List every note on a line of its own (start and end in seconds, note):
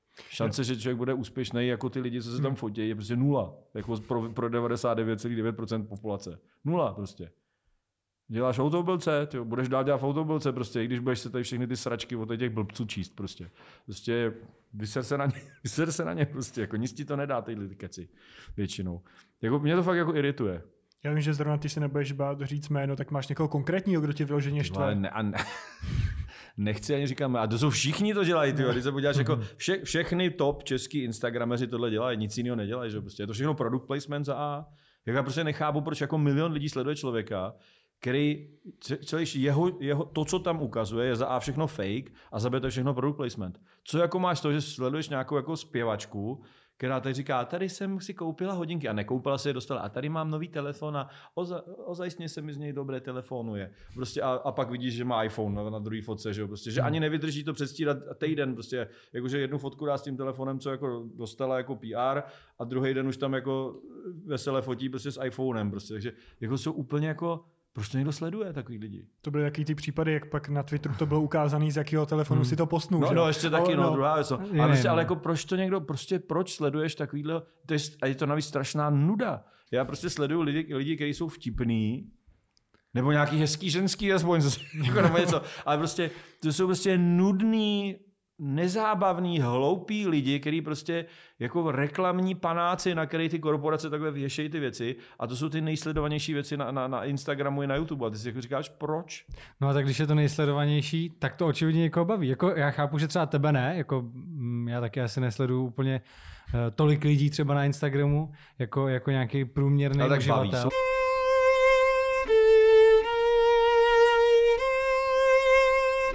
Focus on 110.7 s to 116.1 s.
110.70 112.26 C5
112.27 113.03 A4
113.03 114.57 A#4
114.57 116.13 C5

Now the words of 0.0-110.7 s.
Šance, že člověk bude úspěšný jako ty lidi, co se tam hmm. fotí, je prostě nula. Jako pro, pro 99,9% populace. Nula prostě. Děláš autobilce, ty budeš dál dělat autobilce prostě, i když budeš se tady všechny ty sračky od těch blbců číst prostě. Prostě vyser se na ně, vyser se na ně prostě, jako nic ti to nedá ty keci většinou. Jako, mě to fakt jako irituje. Já vím, že zrovna ty se nebudeš bát říct jméno, tak máš někoho konkrétního, kdo tě vyloženě štve. Ne, a ne. nechci ani říkat, a to jsou všichni to dělají, ty, když se podíváš, jako vše, všechny top český Instagrameři tohle dělají, nic jiného nedělají, že prostě je to všechno product placement za A. Jak já prostě nechápu, proč jako milion lidí sleduje člověka, který celý jeho, jeho, to, co tam ukazuje, je za A všechno fake a za B to je všechno product placement. Co jako máš to, že sleduješ nějakou jako zpěvačku, která tady říká, tady jsem si koupila hodinky a nekoupila si je dostala a tady mám nový telefon a oza, ozajstně se mi z něj dobré telefonuje. Prostě a, a pak vidíš, že má iPhone na, druhý fotce, že, jo? prostě, že ani nevydrží to předstírat týden, prostě, jakože jednu fotku dá s tím telefonem, co jako dostala jako PR a druhý den už tam jako veselé fotí prostě s iPhonem, prostě, takže jako jsou úplně jako proč to někdo sleduje, takový lidi? To byly jaký ty případy, jak pak na Twitteru to bylo ukázané, z jakého telefonu hmm. si to postnul. No, že? no ještě taky, ale, no, no, druhá věc. No. Je, Ale, prostě, no. ale jako proč to někdo, prostě proč sleduješ takovýhle, to je, a je to navíc strašná nuda. Já prostě sleduju lidi, lidi kteří jsou vtipný, nebo nějaký hezký ženský aspoň, jako nebo něco. Ale prostě, to jsou prostě nudný, nezábavný, hloupý lidi, kteří prostě jako reklamní panáci, na který ty korporace takhle věšejí ty věci a to jsou ty nejsledovanější věci na, na, na Instagramu i na YouTube a ty si jako říkáš, proč? No a tak když je to nejsledovanější, tak to očividně někoho baví. Jako já chápu, že třeba tebe ne, jako mm, já taky asi nesleduju úplně eh, tolik lidí třeba na Instagramu, jako, jako nějaký průměrný Ale tak baví, uživatel.